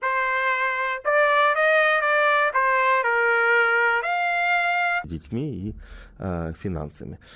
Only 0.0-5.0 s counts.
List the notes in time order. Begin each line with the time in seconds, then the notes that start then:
0.02 C5
1.05 D5
1.55 D#5
2.01 D5
2.53 C5
3.03 A#4
4.02 F5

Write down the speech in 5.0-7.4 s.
детьми и э, финансами.